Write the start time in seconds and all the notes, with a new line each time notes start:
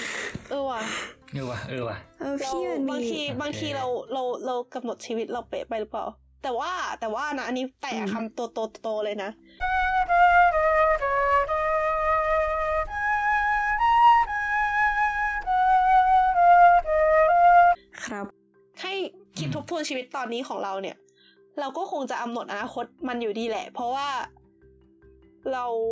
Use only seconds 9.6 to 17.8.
9.60 F#5
10.07 F5
10.51 D#5
11.00 C#5
11.46 D#5
12.87 G#5
13.78 A#5
14.26 G#5
15.44 F#5
16.34 F5
16.84 D#5
17.27 F5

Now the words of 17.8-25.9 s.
ครับให้คิดทบทวนชีวิตตอนนี้ของเราเนี่ยเราก็คงจะกำหนดอนาคตมันอยู่ดีแหละ เพราะว่าเรา